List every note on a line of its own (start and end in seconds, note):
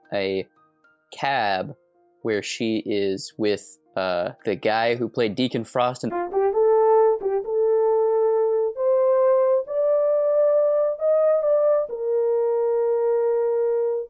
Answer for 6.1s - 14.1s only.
6.10 6.31 F4
6.32 6.53 G4
6.53 7.19 A4
7.21 7.43 G4
7.44 8.75 A4
8.75 9.64 C5
9.67 10.99 D5
10.99 11.43 D#5
11.43 11.87 D5
11.89 14.09 A#4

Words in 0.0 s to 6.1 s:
a cab where she is with uh, the guy who played Deacon Frost in